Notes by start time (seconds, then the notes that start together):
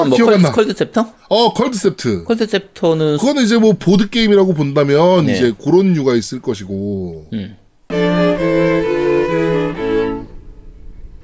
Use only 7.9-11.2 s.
7.90 F3 D4 A4 D5
8.15 G#4
8.36 E3 E4 A4 C5
8.81 D3 F4 B4
9.28 E3 E4 G#4
9.51 D4
9.75 A2 C#4 E4 A4